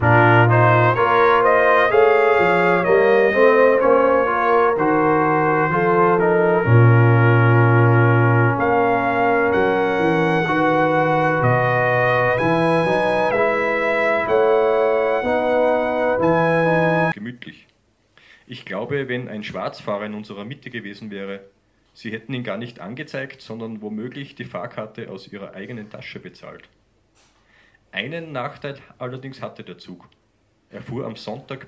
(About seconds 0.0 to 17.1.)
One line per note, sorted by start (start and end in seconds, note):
0.00 0.94 A#2
0.00 0.48 D4
0.00 0.94 F4
0.00 0.49 A#4
0.48 0.95 D#4
0.48 0.94 C5
0.94 1.91 A#3
0.94 1.89 F4
0.94 1.41 A#4
0.94 1.42 C#5
1.41 1.89 C5
1.41 1.91 D#5
1.89 2.38 A3
1.89 2.84 G#4
1.89 3.34 C#5
1.89 2.84 F5
2.38 2.86 F3
2.84 3.34 G3
2.84 3.32 A#3
2.84 3.79 D#5
3.32 3.82 A3
3.32 3.79 C4
3.32 4.29 C5
3.79 4.77 A#3
3.79 4.26 C#4
3.79 4.75 C#5
4.26 4.73 F4
4.26 5.71 A#4
4.77 5.69 D#3
4.77 5.70 F#4
4.77 6.19 C5
5.69 6.64 F3
5.69 6.18 F4
5.69 6.67 A4
6.19 6.64 D#4
6.19 8.57 A#4
6.64 8.56 A#2
6.64 10.45 C#4
6.64 8.56 F4
8.56 9.52 A#3
8.56 10.46 A#4
8.56 9.52 F5
9.52 9.98 F#3
9.52 11.42 F#5
9.98 10.45 E3
10.45 11.40 D#3
10.45 12.37 F#4
10.45 14.27 B4
11.41 12.36 B2
11.41 12.37 D#5
12.38 12.84 E3
12.38 12.86 E4
12.38 13.31 G#5
12.84 13.30 F#3
12.84 13.33 D#4
13.30 14.25 G#3
13.30 15.24 E4
13.30 14.26 E5
14.27 15.22 A3
14.27 15.22 C#5
14.27 16.18 F#5
15.22 16.17 B3
15.22 16.18 D#4
15.22 17.12 B4
16.18 17.12 E3
16.18 16.64 E4
16.18 17.12 G#5
16.64 17.12 D#4